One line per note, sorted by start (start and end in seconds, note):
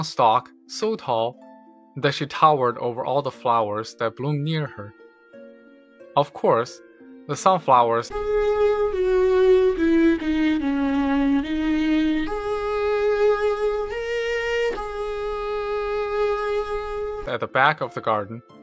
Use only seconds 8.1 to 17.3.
8.10 8.93 G#4
8.93 9.76 F#4
9.77 10.18 E4
10.20 10.60 D#4
10.60 11.43 C#4
11.43 12.26 D#4
12.26 13.91 G#4
13.91 14.74 A#4
14.75 17.25 G#4